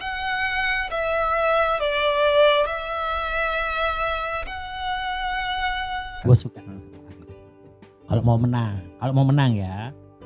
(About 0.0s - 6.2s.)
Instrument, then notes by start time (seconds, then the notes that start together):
violin
0.00 F#5
0.90 E5
1.80 D5
2.66 E5
4.46 F#5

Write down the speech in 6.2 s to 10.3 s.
Gue suka. Kalau mau menang, kalau mau menang ya